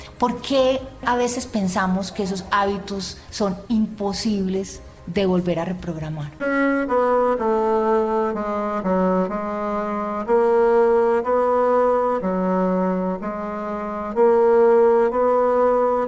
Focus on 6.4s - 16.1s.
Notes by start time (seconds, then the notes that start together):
6.40 C#4
6.88 B3
7.39 A3
8.34 G#3
8.83 F#3
9.29 G#3
10.26 A#3
11.23 B3
12.21 F#3
13.21 G#3
14.14 A#3
15.11 B3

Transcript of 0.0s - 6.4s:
¿Por qué a veces pensamos que esos hábitos son imposibles de volver a reprogramar?